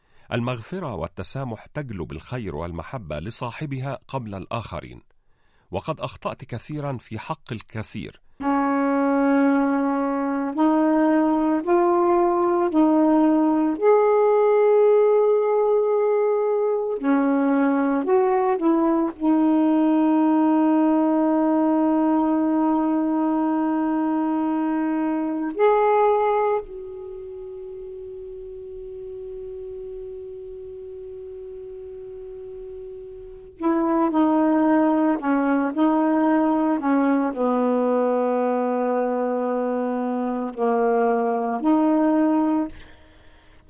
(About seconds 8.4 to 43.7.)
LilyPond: \new Staff \with { instrumentName = "saxophone" } { \time 4/4 \tempo 4 = 56 cis'2 dis'4 f'4 | dis'4 gis'2. | cis'4 fis'8 e'8 dis'2~ | dis'1 |
gis'4 fis'2.~ | fis'2.~ fis'8 e'8 | dis'4 cis'8 dis'4 cis'8 b4~ | b2 ais4 dis'4 | }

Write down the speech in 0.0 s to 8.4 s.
المغفرة والتسامح تجلب الخير والمحبة لصاحبها قبل الآخرين. وقد أخطأت كثيرا في حق الكثير،